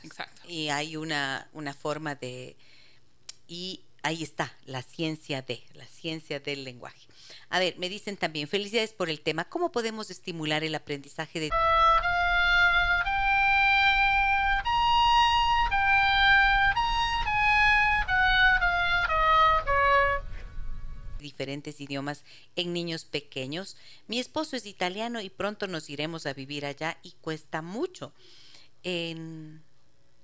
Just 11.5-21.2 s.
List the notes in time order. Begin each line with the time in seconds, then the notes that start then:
11.50 E5
12.01 F5
13.04 G5
14.64 A#5
15.70 G5
16.75 A#5
17.26 G#5
18.07 F#5
18.60 F5
19.08 D#5
19.66 C#5